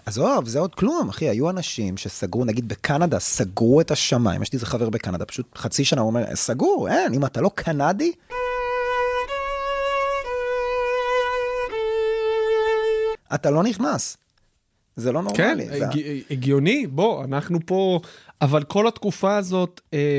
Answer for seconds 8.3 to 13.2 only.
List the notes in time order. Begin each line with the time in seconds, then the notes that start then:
8.30 B4
9.27 C#5
10.24 B4
11.70 A4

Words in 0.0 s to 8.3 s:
עזוב, זה עוד כלום, אחי. היו אנשים שסגרו, נגיד בקנדה, סגרו את השמיים. יש לי איזה חבר בקנדה, פשוט חצי שנה הוא אומר, סגור, אין, אם אתה לא קנדי,